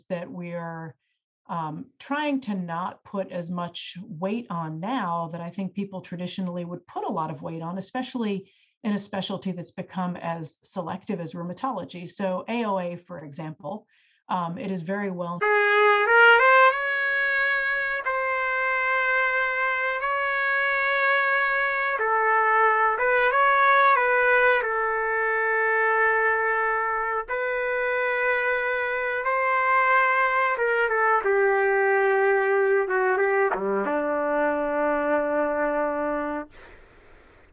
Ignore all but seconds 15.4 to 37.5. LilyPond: \new Staff \with { instrumentName = "trumpet" } { \time 4/4 \tempo 4 = 91 gis'4 ais'8 c''8 cis''2 | c''2. cis''4~ | cis''2 a'4. b'8 | cis''4 b'4 a'2~ |
a'2 b'2~ | b'4 c''2 ais'8 a'8 | g'2~ g'8 fis'8 g'8 g8 | d'1 | }